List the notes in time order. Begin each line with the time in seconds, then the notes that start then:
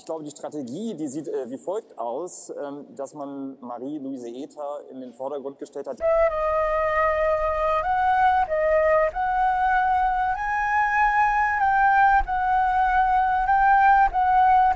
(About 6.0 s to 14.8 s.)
6.00 E5
6.29 D#5
7.82 F#5
8.47 D#5
9.12 F#5
10.34 G#5
11.59 G5
12.25 F#5
13.46 G5
14.11 F#5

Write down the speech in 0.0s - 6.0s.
Ich glaube, die Strategie, die sieht äh, wie folgt aus, ähm, dass man Marie-Louise Ether in den Vordergrund gestellt hat.